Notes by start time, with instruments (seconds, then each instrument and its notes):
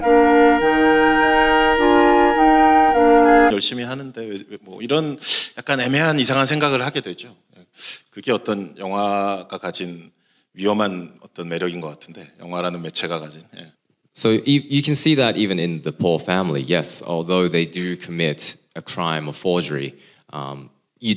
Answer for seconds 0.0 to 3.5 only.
0.00 bassoon A#3, clarinet D4, oboe A#4, flute F5
0.60 bassoon D#3, clarinet D#4, flute G5
1.20 bassoon D#4
1.77 bassoon D4, clarinet F4, flute G#5
2.33 clarinet D#4, bassoon D#4, flute G5
2.93 bassoon A#3, clarinet D4, flute F5
3.24 oboe G#4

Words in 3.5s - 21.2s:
열심히 하는데 왜, 왜, 뭐 이런 약간 애매한 이상한 생각을 하게 되죠. 그게 어떤 영화가 가진 위험한 어떤 매력인 것 같은데 영화라는 매체가 가진. 예. So you, can see that even in the poor family. Yes, although they do commit a crime of forgery, um, you